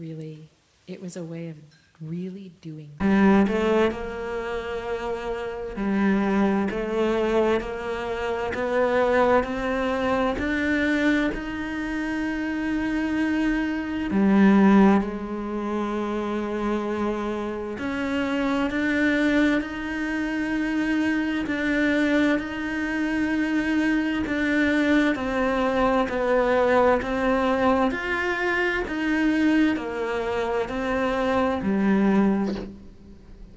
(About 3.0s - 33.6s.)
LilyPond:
\new Staff \with { instrumentName = "cello" } { \time 4/4 \tempo 4 = 65 g8 a8 ais2 g4 | a4 ais4 b4 c'4 | d'4 dis'2. | g4 gis2. |
cis'4 d'4 dis'2 | d'4 dis'2 d'4 | c'4 b4 c'4 f'4 | dis'4 ais4 c'4 g4 | }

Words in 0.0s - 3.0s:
really, it was a way of really doing